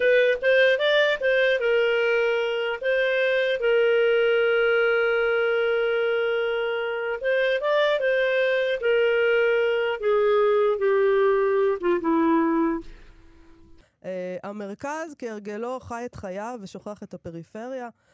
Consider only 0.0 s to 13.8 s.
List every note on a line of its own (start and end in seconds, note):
0.00 0.38 B4
0.41 0.78 C5
0.78 1.18 D5
1.20 1.59 C5
1.59 2.79 A#4
2.81 3.60 C5
3.60 7.20 A#4
7.20 7.60 C5
7.60 7.99 D5
7.99 8.79 C5
8.80 10.00 A#4
10.00 10.78 G#4
10.78 11.78 G4
11.80 12.00 F4
12.00 12.80 E4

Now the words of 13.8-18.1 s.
אה, המרכז כהרגלו חי את חייו ושוכח את הפריפריה.